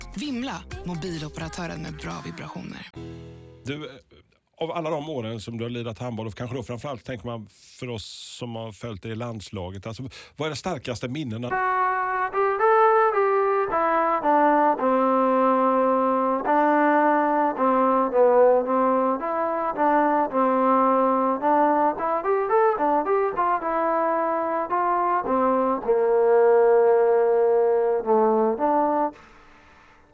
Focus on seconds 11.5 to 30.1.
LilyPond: \new Staff \with { instrumentName = "trombone" } { \time 4/4 \tempo 4 = 109 fis'4. g'8 a'4 g'4 | e'4 d'4 c'2~ | c'4 d'2 c'4 | b4 c'4 e'4 d'4 |
c'2 d'4 e'8 g'8 | a'8 d'8 g'8 f'8 e'2 | f'4 c'4 ais2~ | ais2 a4 d'4 | }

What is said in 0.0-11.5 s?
Vimla! Mobiloperatören med bra vibrationer. Du, eh, av alla de åren som du har lirat handboll och kanske då framförallt tänker man för oss som har följt det i landslaget. Alltså, vad är det starkaste minnena?